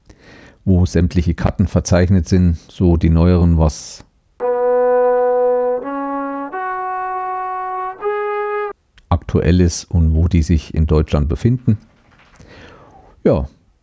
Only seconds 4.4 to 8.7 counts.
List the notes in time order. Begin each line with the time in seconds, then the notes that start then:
4.40 B3
5.82 C#4
6.52 F#4
8.01 G#4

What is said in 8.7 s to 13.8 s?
aktuell ist und wo die sich in Deutschland befinden. Ja,